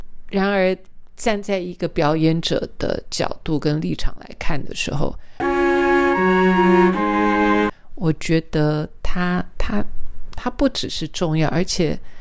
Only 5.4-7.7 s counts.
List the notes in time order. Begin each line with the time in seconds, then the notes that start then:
5.40 C#4 F4 C#5 G#5
6.12 F#3 F#4 A#5
6.54 F4
6.93 G#3 D#4 C5 G#5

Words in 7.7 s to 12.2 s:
我觉得他他他不只是重要，而且